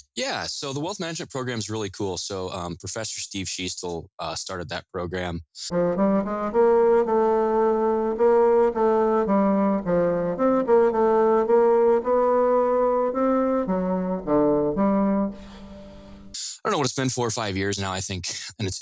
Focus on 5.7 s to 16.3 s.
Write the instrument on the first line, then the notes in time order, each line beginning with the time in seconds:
bassoon
5.70 F3
5.96 G3
6.24 G#3
6.52 A#3
7.05 A3
8.17 A#3
8.74 A3
9.26 G3
9.85 F3
10.36 C4
10.66 A#3
10.91 A3
11.46 A#3
12.03 B3
13.13 C4
13.66 F#3
14.25 D3
14.75 G3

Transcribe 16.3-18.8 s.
I don't know what it's been four or five years now, I think, and it's